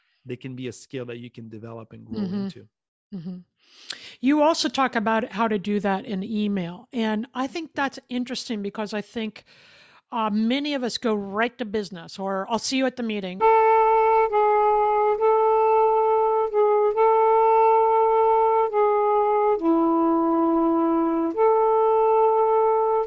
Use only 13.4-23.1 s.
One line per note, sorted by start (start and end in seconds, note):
13.40 14.28 A4
14.28 15.16 G#4
15.17 16.49 A4
16.49 16.93 G#4
16.93 18.69 A4
18.69 19.57 G#4
19.57 21.33 E4
21.34 23.06 A4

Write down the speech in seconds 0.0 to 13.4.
they can be a skill that you can develop and grow mm-hmm. into. Mm-hmm. You also talk about how to do that in email. And I think that's interesting because I think uh, many of us go right to business or i'll see you at the meeting